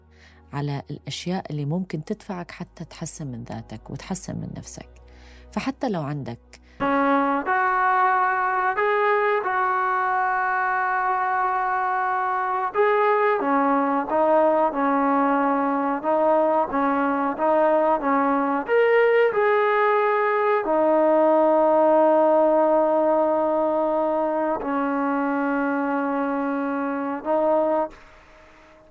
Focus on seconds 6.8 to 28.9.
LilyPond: \new Staff \with { instrumentName = "trombone" } { \time 4/4 \tempo 4 = 91 cis'4 fis'2 gis'4 | fis'1~ | fis'4 gis'4 cis'4 dis'4 | cis'2 dis'4 cis'4 |
dis'4 cis'4 ais'4 gis'4~ | gis'4 dis'2.~ | dis'2. cis'4~ | cis'2. dis'4 | }